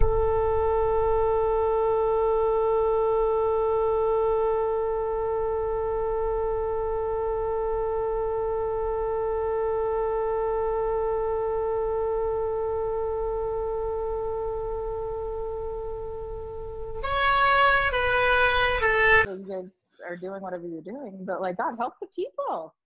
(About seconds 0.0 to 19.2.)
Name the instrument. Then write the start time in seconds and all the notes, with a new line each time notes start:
oboe
0.00 A4
17.02 C#5
17.91 B4
18.81 A4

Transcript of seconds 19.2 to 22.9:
You guys are doing whatever you're doing, but like, God, help the people.